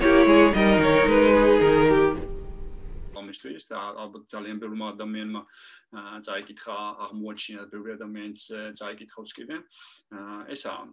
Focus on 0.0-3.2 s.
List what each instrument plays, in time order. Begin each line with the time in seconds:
0.00 cello A#3, viola E4, violin G4 C#5
0.25 cello G#3, violin G#4
0.52 cello G3, viola D#4, violin A#4 D#5
0.78 cello D#3, violin C#5
1.06 cello G#3, violin B4
1.33 violin G#4
1.59 cello D#3, violin A#4
1.89 violin G4